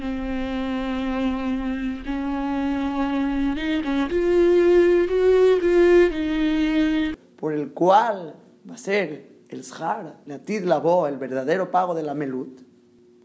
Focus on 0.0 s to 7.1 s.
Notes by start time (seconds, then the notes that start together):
0.00 C4
2.05 C#4
3.56 D#4
3.83 C#4
4.09 F4
5.08 F#4
5.61 F4
6.10 D#4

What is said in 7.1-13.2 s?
por el cual va a ser el Shar, la Tidlabo, el verdadero pago de la Melut.